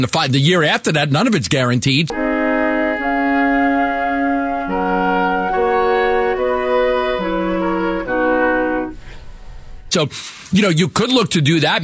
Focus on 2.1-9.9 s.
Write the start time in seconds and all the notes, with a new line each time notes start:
2.10 C4 D#4 G#4 D#5
2.97 C#4 F5
4.67 F#3 A#4 F#5
5.49 A#3 F#4 C#5
6.35 B3 B4 D#5
7.17 F#3 E4 C#5
7.60 A#4
8.04 B2 D#4 F#4 B4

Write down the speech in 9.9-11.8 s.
So, you know, you could look to do that.